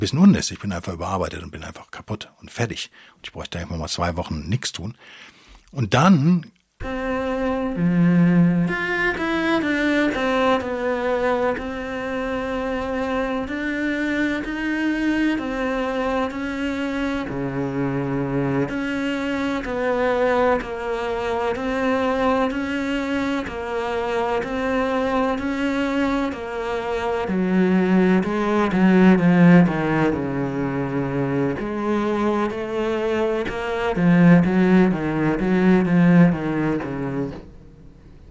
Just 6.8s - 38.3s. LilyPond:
\new Staff \with { instrumentName = "cello" } { \time 4/4 \tempo 4 = 63 c'4 f4 f'8 e'8 d'8 c'8 | b4 c'2 d'4 | dis'4 c'4 cis'4 cis4~ | cis8 cis'4 b4 ais4 c'8~ |
c'8 cis'4 ais4 c'4 cis'8~ | cis'8 ais4 fis4 gis8 fis8 f8 | dis8 cis4. gis4 a4 | ais8 f8 fis8 dis8 fis8 f8 dis8 cis8 | }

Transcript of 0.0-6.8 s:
ein bisschen unlässig. Ich bin einfach überarbeitet und bin einfach kaputt und fertig. Und ich bräuchte einfach mal zwei Wochen nichts tun. Und dann